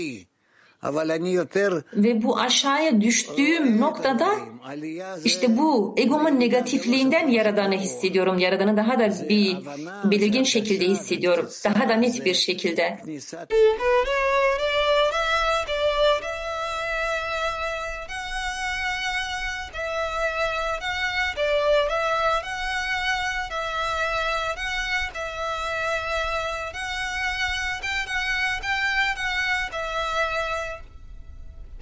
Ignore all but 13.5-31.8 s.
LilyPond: \new Staff \with { instrumentName = "violin" } { \time 4/4 \tempo 4 = 111 a'8 b'8 cis''4 d''4 e''4 | d''4 e''2.~ | e''8 fis''2. e''8~ | e''4. fis''4 d''4 e''8~ |
e''8 fis''2 e''4.~ | e''8 fis''4 e''2~ e''8~ | e''8 fis''2 g''8 fis''4 | g''4 fis''4 e''2 | }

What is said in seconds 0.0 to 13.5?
Ve bu aşağıya düştüğüm noktada işte bu egomun negatifliğinden Yaradan'ı hissediyorum. Yaradan'ı daha da bir belirgin şekilde hissediyorum. Daha da net bir şekilde.